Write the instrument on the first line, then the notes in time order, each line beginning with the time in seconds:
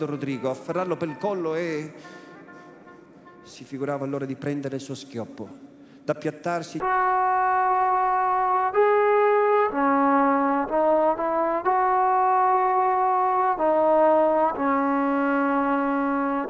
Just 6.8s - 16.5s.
trombone
6.80 F#4
8.73 G#4
9.71 C#4
10.68 D#4
11.16 E4
11.64 F#4
13.57 D#4
14.55 C#4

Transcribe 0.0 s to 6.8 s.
Don Rodrigo, afferrarlo per il collo e si figurava allora di prendere il suo schioppo d'appiattarsi